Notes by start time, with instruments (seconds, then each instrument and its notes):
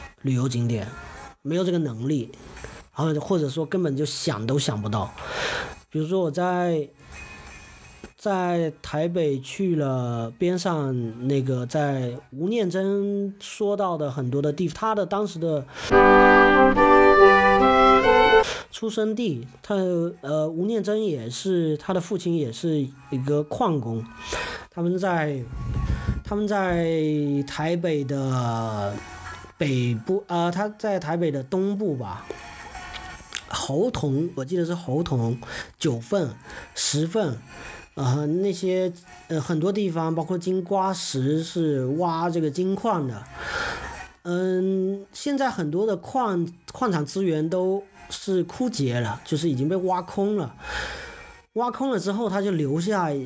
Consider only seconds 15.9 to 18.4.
15.90 tuba G3, saxophone B3, viola D4, oboe G4
16.52 saxophone C4
16.73 tuba B3, saxophone D4, viola G4, oboe D5
17.16 tuba G3, saxophone G4, viola B4
17.58 tuba C4, viola C5, oboe E5
18.02 tuba B3, saxophone A4, oboe F#5
18.27 tuba A3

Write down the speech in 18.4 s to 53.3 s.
出生地，他呃吴念真也是他的父亲也是一个矿工，他们在他们在台北的北部啊，他在台北的东部吧，侯同我记得是侯同九份十份。啊，那些呃很多地方，包括金瓜石是挖这个金矿的，嗯，现在很多的矿矿产资源都是枯竭了，就是已经被挖空了。挖空了之后，它就留下